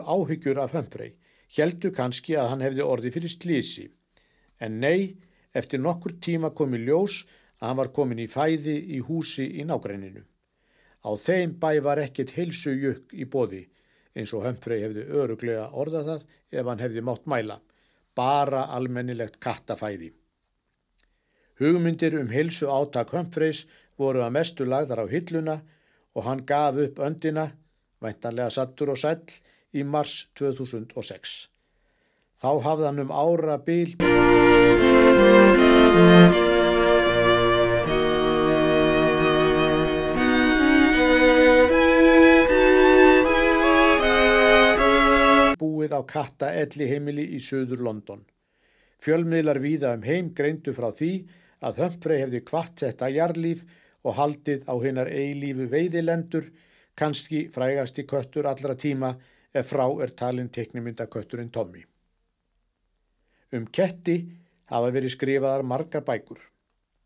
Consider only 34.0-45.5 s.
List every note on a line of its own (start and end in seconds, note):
34.00 34.77 A#2
34.00 34.77 D4
34.00 37.85 F4
34.00 34.77 A#4
34.77 35.16 A3
34.77 35.17 C4
34.77 35.57 C5
35.16 35.54 G3
35.16 35.53 A#3
35.53 35.94 A3
35.53 35.92 C4
35.53 36.32 D#5
35.93 36.32 F3
35.93 36.32 A3
36.32 37.06 A#3
36.32 40.15 A#3
36.32 37.85 D5
37.06 37.83 A#2
37.85 40.16 D#3
37.85 40.96 F#4
37.85 40.16 D#5
40.15 40.53 B3
40.15 40.93 D#4
40.15 41.70 F#5
40.58 40.90 C#4
40.90 41.69 B3
40.90 41.67 D#4
40.90 43.61 B4
41.69 42.46 E4
41.69 42.48 G#5
42.47 43.24 D#4
42.47 43.24 F#4
42.47 43.25 A5
43.24 43.98 E4
43.24 45.54 G#4
43.24 44.01 G#5
43.61 43.99 C#5
43.98 44.75 C4
43.98 44.76 D#5
43.98 44.77 F#5
44.77 45.54 C#4
44.77 45.54 C#5
44.77 45.54 E5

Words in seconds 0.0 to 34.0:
áhyggjur af Humphrey, heldu kannski að hann hefði orði fyrir slísi. En nei, eftir nokkur tíma komi ljós að hann var komin í fæði í húsi í nágræninu. Á þeim bæ var ekkert heilsu jökk í bóði eins og Hömfrey hefði öruglega orðað það ef hann hefði mátt mæla. Bara almennilegt kattafæði. Hugmyndir um heilsu átak Hömfreys voru að mestu lagðar á hilluna og hann gaf upp öndina, væntanlega sattur og sæll, í mars 2006. Þá hafði hann um ára bil